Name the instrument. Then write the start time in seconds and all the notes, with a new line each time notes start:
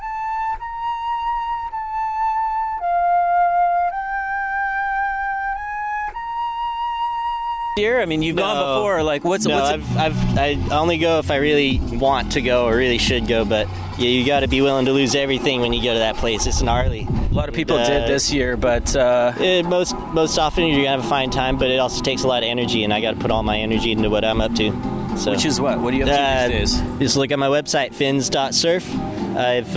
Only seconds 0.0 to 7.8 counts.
flute
0.00 A5
0.59 A#5
1.71 A5
2.79 F5
3.90 G5
5.55 G#5
6.13 A#5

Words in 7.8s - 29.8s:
year? I mean, you've gone before. Like, what's no, what's it- I've, I've I only go if I really want to go or really should go, but yeah, you got to be willing to lose everything when you go to that place. It's gnarly. a lot of people did this year, but uh, Eh, most most often you're gonna have a fine time, but it also takes a lot of energy, and I got to put all my energy into what I'm up to. So, which is what? What are you up to Uh, these days? Just look at my website, fins.surf. I've